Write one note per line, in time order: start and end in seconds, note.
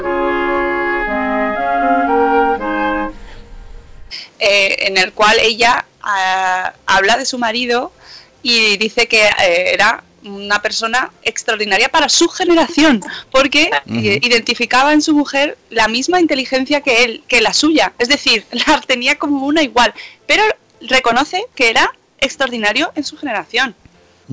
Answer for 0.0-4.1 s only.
0.00 1.04 C#3
0.00 1.04 F4
0.00 2.07 G#4
0.00 1.03 C#5
1.05 1.55 G#3
1.05 1.53 C4
1.05 1.56 D#5
1.53 2.55 C#4
1.53 1.79 C#4
1.53 2.07 F5
1.79 2.05 C4
2.06 2.56 A#3
2.06 2.59 A#4
2.06 2.58 G5
2.56 3.07 G#3
2.56 3.10 D#4
2.56 3.10 C5
2.56 3.11 G#5